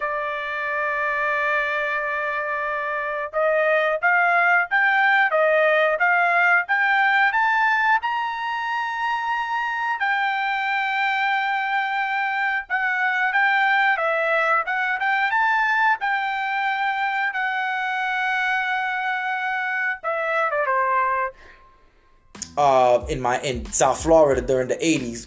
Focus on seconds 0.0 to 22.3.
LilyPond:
\new Staff \with { instrumentName = "trumpet" } { \time 4/4 \tempo 4 = 90 d''1~ | d''4 dis''4 f''4 g''4 | dis''4 f''4 g''4 a''4 | ais''2. g''4~ |
g''2. fis''4 | g''4 e''4 fis''8 g''8 a''4 | g''2 fis''2~ | fis''2 e''8. d''16 c''4 | }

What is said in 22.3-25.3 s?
uh, in my in South Florida during the 80s.